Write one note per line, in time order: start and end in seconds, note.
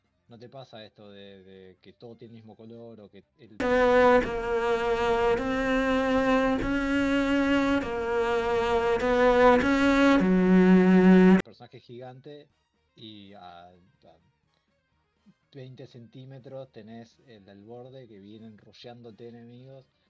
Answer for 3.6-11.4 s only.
3.60 4.20 B3
4.24 5.37 A#3
5.37 6.57 C4
6.62 7.82 C#4
7.82 9.00 A#3
9.00 9.60 B3
9.62 10.19 C#4
10.19 11.39 F#3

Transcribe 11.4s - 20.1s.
personaje es gigante y a, a 20 centímetros tenés el del borde que viene enrollándote enemigos.